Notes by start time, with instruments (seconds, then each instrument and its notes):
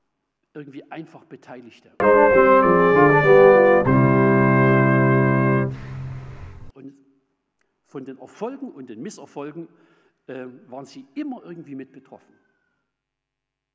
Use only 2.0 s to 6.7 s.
2.00 tuba G#3, trombone D#4, trumpet C5, horn C5
2.15 trombone D4
2.33 tuba G3, trombone C4
2.61 tuba F3, horn G#4, trumpet D5
2.93 tuba D3, trombone F4
3.11 trombone D4
3.22 tuba G3, trombone B3, horn G4
3.54 horn F4
3.85 tuba C3, trombone G3, horn E4, trumpet C5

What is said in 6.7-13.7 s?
Und von den Erfolgen und den Misserfolgen äh, waren sie immer irgendwie mit betroffen.